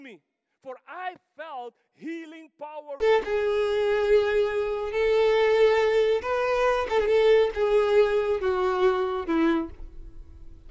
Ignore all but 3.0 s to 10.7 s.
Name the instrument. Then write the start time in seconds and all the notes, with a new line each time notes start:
violin
3.00 A4
3.24 G#4
4.91 A4
6.22 B4
6.89 A4
7.00 G#4
7.07 A4
7.54 G#4
8.40 F#4
9.26 E4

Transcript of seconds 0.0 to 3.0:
me, for I felt healing power